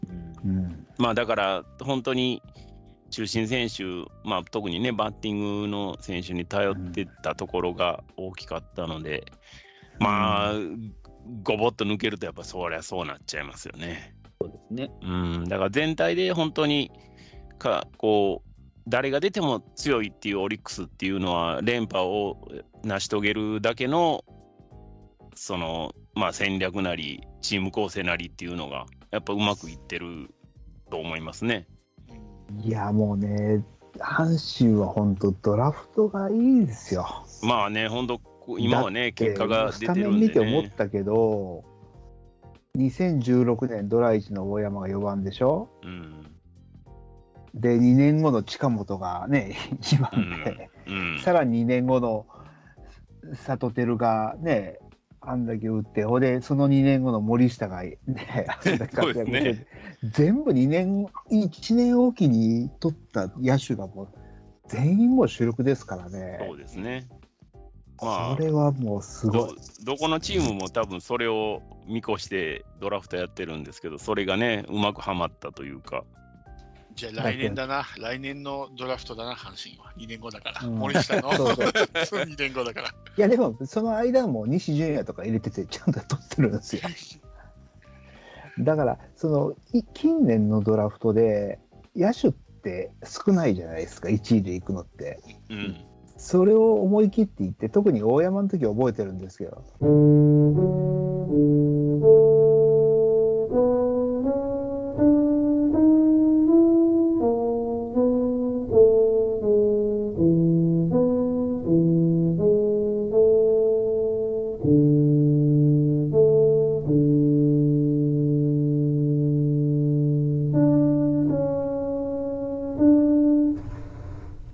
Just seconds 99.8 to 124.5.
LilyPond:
\new Staff \with { instrumentName = "tuba" } { \time 4/4 \tempo 4 = 81 d4 fis4 d4 a4~ | a4 b4 cis'4 d'4 | dis'4 e'4 ais4 b4 | a4 gis4 e4 b4 |
e4 gis4 a2 | d2 a4 d4~ | d1 | d'4 cis'2 d'4 | }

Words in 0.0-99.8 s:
うん。まあだから本当に中心選手、まあ特にね、バッティングの選手に頼ってたところが大きかったので、まあ、ごぼっと抜けるとやっぱそりゃそうなっちゃいますよね。そうですね。うん、だから全体で本当にか、こう、誰が出ても強いっていうオリックスっていうのは、連覇を成し遂げるだけのその、まあ戦略なり、チーム構成なりっていうのが、やっぱうまくいってると思いますね。いや、もうね、阪神は本当ドラフトがいいですよ。まあね、本当今はね、結果が出てるんで、ね。スタメン見て思ったけど、2016年ドラ1の大山が4番でしょ？うん。で、2年後の近本がね、 1番で、うんうん、さらに2年後の 里輝がね、あんだけ打って、ほで、その2年後の森下がね、活躍して、ね、全部2年、1年おきに取った野手がもう、全員も主力ですからね。そうですね。まあ、それはもうすごいど。どこのチームも多分それを見越してドラフトやってるんですけど、それがね、うまくはまったというか。じゃあ来年だな、来年のドラフトだな、阪神は。2年後だから。うん、森下の そうそう 2年後だから。いや、でも、その間も西純也とか入れてて、ちゃんと取ってるんですよ。だから、その、近年のドラフトで、野手って少ないじゃないですか、1位で行くのって。うん。それを思い切って言って、特に大山の時覚えてるんですけど、